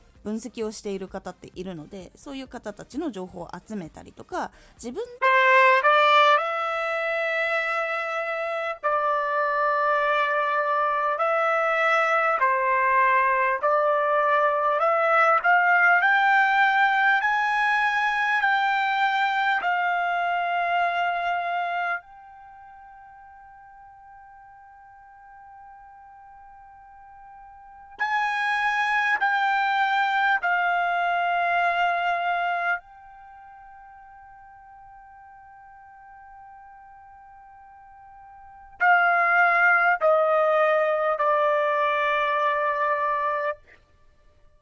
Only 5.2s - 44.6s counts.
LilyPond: \new Staff \with { instrumentName = "trumpet" } { \time 4/4 \tempo 4 = 50 c''8 d''8 e''2 d''4~ | d''4 e''4 c''4 d''4 | e''8 f''8 g''4 gis''4 g''4 | f''2 g''2~ |
g''2. gis''4 | g''4 f''2 g''4~ | g''1 | f''4 dis''4 d''2 | }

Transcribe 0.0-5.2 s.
分析をしている方っているのでそういう方たちの情報を集めたりとか自分